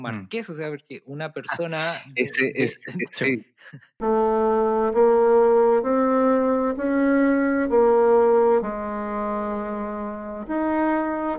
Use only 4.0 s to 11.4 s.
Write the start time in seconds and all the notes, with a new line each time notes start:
4.00 A3
4.94 A#3
5.82 C4
6.77 C#4
7.69 A#3
8.62 G#3
10.47 D#4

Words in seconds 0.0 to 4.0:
marqués, o sea, porque una persona... ese, es, sí.